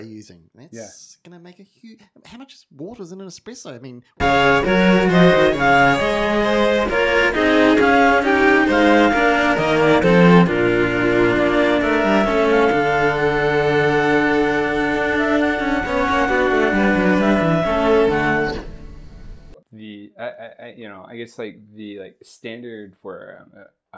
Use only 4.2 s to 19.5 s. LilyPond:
<<
  \new Staff \with { instrumentName = "clarinet" } { \time 4/4 \tempo 4 = 134 f''4 cis''4 dis''4 f''4 | dis''2 cis''4 dis''4 | f''4 g''4 f''2 | dis''8 d''8 c''4 ais'2 |
d''4 e''4. f''4. | fis''1~ | fis''8 e''8 fis''2.~ | fis''4 e''2 fis''4 | }
  \new Staff \with { instrumentName = "violin" } { \time 4/4 cis''4 ais'4 c''4 cis''4~ | cis''4 c''4 ais'4 gis'4~ | gis'4 g'4 c''4 ais'4~ | ais'4 a'4 f'2~ |
f'4 ais'4 a'2~ | a'1~ | a'2 cis''4 fis'4 | b'2 a'2 | }
  \new Staff \with { instrumentName = "cello" } { \time 4/4 gis'4 fis'2 gis'4~ | gis'2 f'4 dis'4 | cis'4 dis'2 d'4 | ais4 c'4 d'2~ |
d'2 cis'4 d'4~ | d'1~ | d'2 cis'4 d'4~ | d'2 cis'4 a4 | }
  \new Staff \with { instrumentName = "cello" } { \time 4/4 cis4 fis4 f8 dis8 cis4 | gis2 ais4 c'4 | cis'2 gis4 ais4 | dis4 f4 ais,2 |
ais4 a8 g8 a4 d4~ | d1 | d'4. cis'8 b8 ais8 b8 a8 | g8 fis8 g8 e8 a4 d4 | }
>>